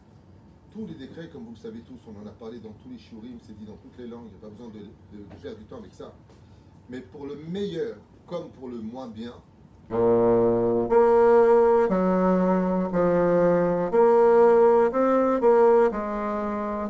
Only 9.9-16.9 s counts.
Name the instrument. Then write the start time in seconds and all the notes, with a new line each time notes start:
bassoon
9.90 A#2
10.89 A#3
11.89 F#3
12.92 F3
13.91 A#3
14.91 C4
15.40 A#3
15.90 G#3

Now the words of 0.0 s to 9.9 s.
Tous les décrets, comme vous le savez tous, on en a parlé dans tous les shurim, c'est dit dans toutes les langues, il n'y a pas besoin de, de, de perdre du temps avec ça. Mais pour le meilleur comme pour le moins bien,